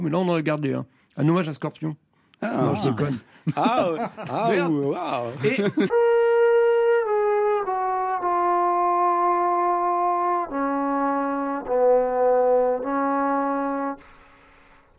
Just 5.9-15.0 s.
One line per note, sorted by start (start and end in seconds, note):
5.90 7.05 A#4
7.05 7.63 G#4
7.65 8.21 F#4
8.21 10.49 F4
10.49 11.65 C#4
11.66 12.82 B3
12.82 13.97 C#4